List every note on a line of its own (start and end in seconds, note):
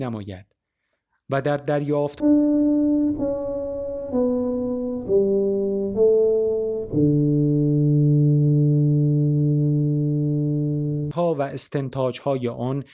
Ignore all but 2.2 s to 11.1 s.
2.20 3.14 D4
3.18 4.12 C#4
4.12 5.06 B3
5.07 5.94 G3
5.94 6.88 A3
6.93 11.11 D3